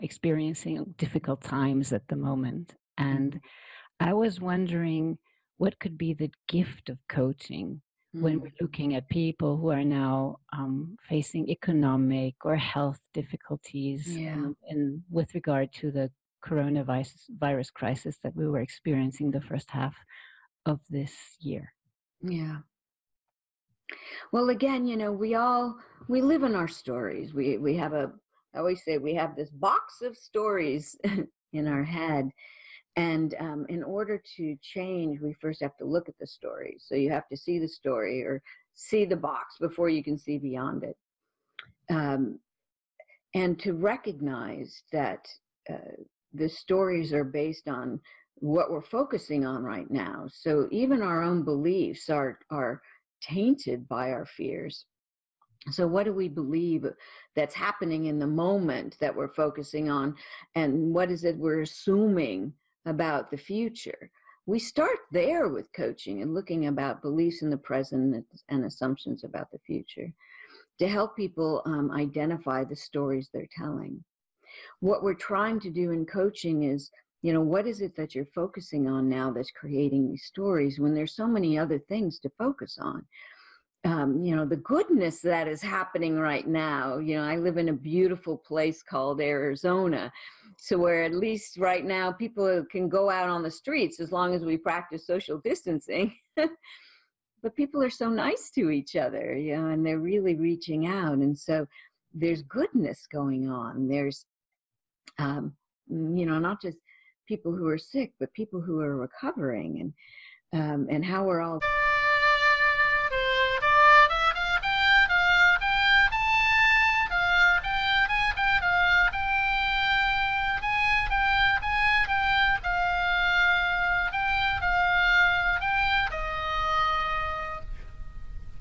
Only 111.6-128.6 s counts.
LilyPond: \new Staff \with { instrumentName = "oboe" } { \time 4/4 \tempo 4 = 120 d''2. c''4 | d''4 e''8 f''8 g''4 f''4 | g''4 a''2 f''4 | g''4 gis''8 g''8 f''4 g''4~ |
g''2 gis''4 g''4 | gis''4 g''4 f''2~ | f''4 g''4 f''2 | g''4 dis''2. | }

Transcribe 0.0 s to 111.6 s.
experiencing difficult times at the moment and mm-hmm. i was wondering what could be the gift of coaching mm. when we're looking at people who are now um, facing economic or health difficulties yeah. and, and with regard to the coronavirus virus crisis that we were experiencing the first half of this year. Yeah. Well, again, you know, we all we live in our stories. We we have a I always say we have this box of stories in our head, and um, in order to change, we first have to look at the story. So you have to see the story or see the box before you can see beyond it. Um, and to recognize that uh, the stories are based on what we're focusing on right now. So even our own beliefs are, are tainted by our fears. So, what do we believe that's happening in the moment that we're focusing on? And what is it we're assuming about the future. We start there with coaching and looking about beliefs in the present and assumptions about the future to help people um, identify the stories they're telling. What we're trying to do in coaching is, you know, what is it that you're focusing on now that's creating these stories when there's so many other things to focus on? Um, you know the goodness that is happening right now you know i live in a beautiful place called arizona so where at least right now people can go out on the streets as long as we practice social distancing but people are so nice to each other, you know, and they're really reaching out. And so there's goodness going on. There's, um, you know, not just people who are sick, but people who are recovering and um, and how we're all